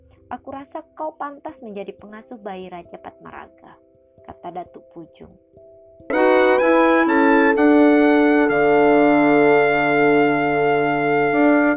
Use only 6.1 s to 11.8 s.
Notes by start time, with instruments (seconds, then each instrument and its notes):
6.10 bassoon D#4, clarinet F#4, horn B4, trumpet F#5
6.58 clarinet E4, bassoon E4, trumpet G#5
7.06 bassoon C#4, horn A4, trumpet A5
7.55 clarinet D4, bassoon D4, trumpet F#5
8.49 bassoon D3, trumpet F5
11.32 bassoon D4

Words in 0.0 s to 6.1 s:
Aku rasa kau pantas menjadi pengasuh bayi Raja Patmaraga, kata Datu Pujung.